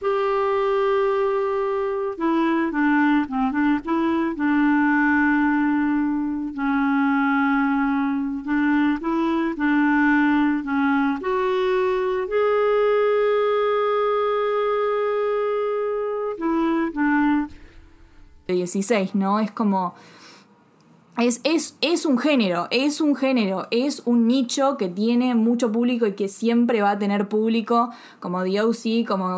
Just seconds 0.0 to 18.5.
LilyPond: \new Staff \with { instrumentName = "clarinet" } { \time 4/4 \tempo 4 = 110 g'1 | e'4 d'4 c'8 d'8 e'4 | d'1 | cis'2.~ cis'8 d'8~ |
d'8 e'4 d'2 cis'8~ | cis'8 fis'2 gis'4.~ | gis'1~ | gis'2 e'4 d'4 | }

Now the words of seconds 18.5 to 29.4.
16, ¿no? Es como... Es, es, es, un género, es un género, es un nicho que tiene mucho público y que siempre va a tener público, como The OC, como